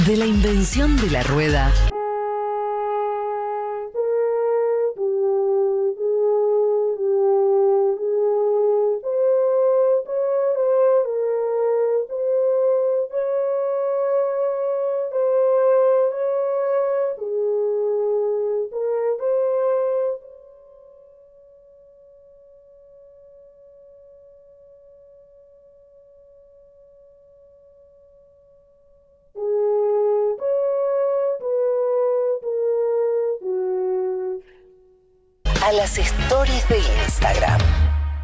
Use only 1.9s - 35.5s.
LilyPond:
\new Staff \with { instrumentName = "horn" } { \time 4/4 \tempo 4 = 59 gis'2 ais'4 g'4 | gis'4 g'4 gis'4 c''4 | cis''8 c''8 ais'4 c''4 cis''4~ | cis''4 c''4 cis''4 gis'4~ |
gis'8 ais'8 c''4 cis''2~ | cis''1~ | cis''2. gis'4 | cis''4 b'4 ais'4 fis'4 | }